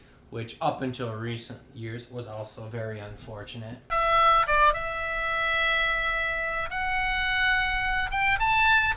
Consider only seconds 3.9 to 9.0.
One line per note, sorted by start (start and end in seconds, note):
3.90 4.46 E5
4.46 4.73 D5
4.73 6.69 E5
6.70 8.10 F#5
8.11 8.39 G5
8.39 8.95 A5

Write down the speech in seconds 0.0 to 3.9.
which up until recent years was also very unfortunate.